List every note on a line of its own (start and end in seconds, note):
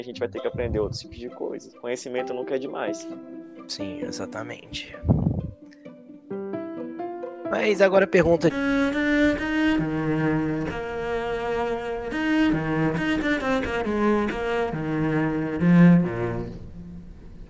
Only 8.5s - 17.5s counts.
8.50 8.93 C#4
8.93 9.37 D4
9.38 9.79 D#4
9.79 10.66 D#3
10.70 12.11 A#3
12.11 12.53 D#4
12.53 12.96 D#3
12.97 13.19 D#4
13.21 13.41 D4
13.41 13.63 C4
13.64 13.85 A#3
13.85 14.28 G#3
14.30 14.72 A#3
14.72 15.59 D#3
15.59 16.03 F3
16.03 16.47 A#2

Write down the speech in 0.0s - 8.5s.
gente vai ter que aprender outros tipos de coisas. Conhecimento nunca é demais. Sim, exatamente. Mas agora pergunta